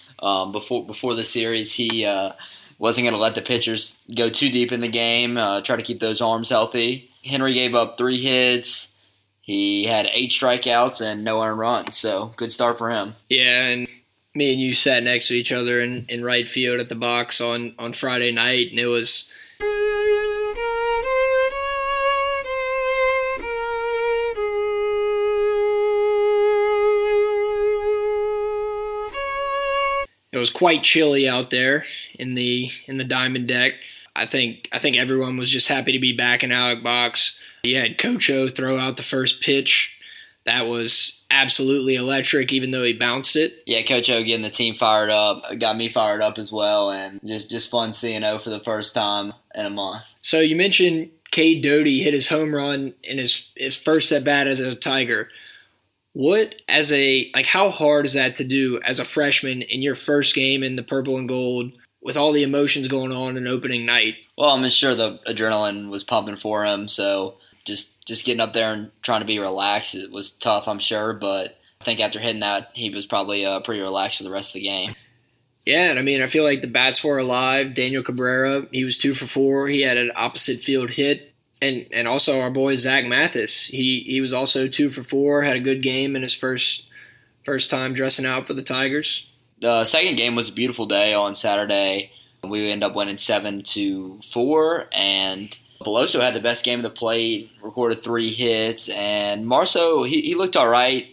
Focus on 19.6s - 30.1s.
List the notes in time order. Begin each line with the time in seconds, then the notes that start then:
19.60 G#4
20.55 A#4
21.03 C5
21.50 C#5
22.44 C5
23.41 A#4
24.34 G#4
29.13 C#5